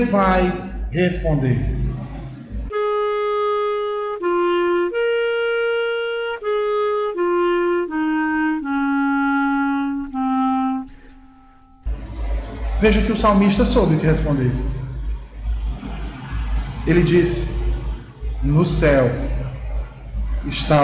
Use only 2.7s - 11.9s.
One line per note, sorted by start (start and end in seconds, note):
2.70 4.18 G#4
4.19 4.91 F4
4.91 6.39 A#4
6.41 7.14 G#4
7.14 7.87 F4
7.87 8.60 D#4
8.60 10.08 C#4
10.10 10.84 C4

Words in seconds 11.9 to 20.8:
Veja que o salmista soube o que responder. Ele disse: No céu está